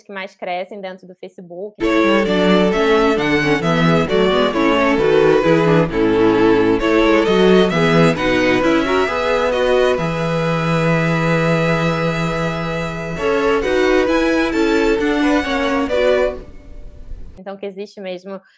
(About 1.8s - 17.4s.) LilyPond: <<
  \new Staff \with { instrumentName = "violin" } { \time 4/4 \tempo 4 = 132 cis''4 d''4 e''4 fis''4 | e''4 d''4 cis''4 b'4~ | b'4 a'2 cis''4 | dis''4 e''4 fis''4 e''4~ |
e''4 dis''4 e''2~ | e''1~ | e''2 fis''4 gis''4 | a''4 fis''2 d''4 | }
  \new Staff \with { instrumentName = "violin" } { \time 4/4 a'1~ | a'8 gis'8 fis'4 e'8 a'4. | gis'4 e'2 a'4~ | a'4 gis'4 b'4. ais'8 |
b'1~ | b'1~ | b'4 cis''4 b'2 | a'4. b'8 cis''4 b'4 | }
  \new Staff \with { instrumentName = "viola" } { \time 4/4 e'4 d'4 cis'4 d'8 cis'8 | b4 a8 b8 cis'4 fis'4 | e'8 d'8 cis'2 e'4 | fis'4 b4 dis'4 e'8 fis'8 |
gis'4 fis'4 gis'2~ | gis'1~ | gis'4 a'4 fis'4 e'4~ | e'4 d'4 cis'4 fis'4 | }
  \new Staff \with { instrumentName = "cello" } { \time 4/4 a8 g8 fis4 a4 d4 | e4 fis8 gis8 a4 dis4 | e4 a,2 a8 gis8 | fis4 e4 b,4 cis'4 |
b2 e2~ | e1~ | e4 cis'4 dis'4 e'4 | cis'4 d'4 ais4 b4 | }
>>